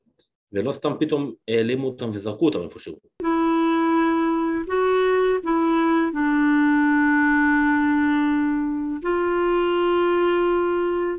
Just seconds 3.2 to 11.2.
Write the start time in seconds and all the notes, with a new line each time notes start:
3.20 E4
4.67 F#4
5.43 E4
6.12 D4
9.02 F4